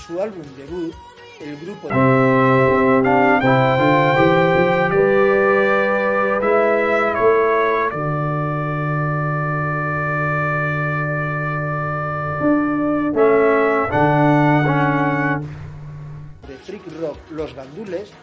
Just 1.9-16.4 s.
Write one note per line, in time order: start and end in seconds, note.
1.90 2.67 C3
1.90 3.04 C4
1.90 3.40 G4
1.90 3.02 E5
2.68 3.41 C4
3.03 3.41 D4
3.03 3.40 F5
3.40 3.78 C3
3.40 3.78 E4
3.40 4.90 C5
3.40 4.90 G5
3.78 4.15 D3
3.78 4.16 F4
4.16 4.54 E3
4.16 6.41 G4
4.54 4.90 F3
4.90 6.40 G3
4.90 7.17 B4
4.90 6.40 D5
6.40 7.15 G#3
6.40 7.91 E4
6.40 7.14 E5
7.14 7.93 A3
7.14 15.42 A4
7.14 7.89 C#5
7.90 12.40 D3
7.90 13.13 F#4
7.90 13.15 D5
12.40 13.12 D4
13.12 13.87 A3
13.12 13.88 C#4
13.12 13.91 E5
13.89 15.43 D3
13.89 14.64 D4
13.89 15.41 F#5
14.66 15.41 C#4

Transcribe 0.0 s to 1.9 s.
su álbum debut el grupo